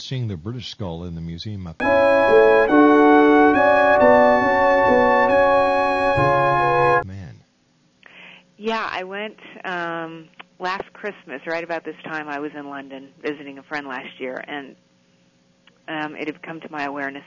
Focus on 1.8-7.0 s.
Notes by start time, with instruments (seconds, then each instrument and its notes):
1.80 tuba C#4, trombone E4, horn C#5, trumpet G#5
2.28 tuba A3
2.67 tuba D4, trombone F#4, horn A4, trumpet F#5
3.53 tuba C#4, horn D5, trumpet G#5
3.99 tuba B3, trumpet A5
4.41 tuba C#4, horn C#5
4.88 tuba B3
5.28 tuba C#4, trumpet G#5
6.16 tuba C#3, trombone F4
6.59 horn B4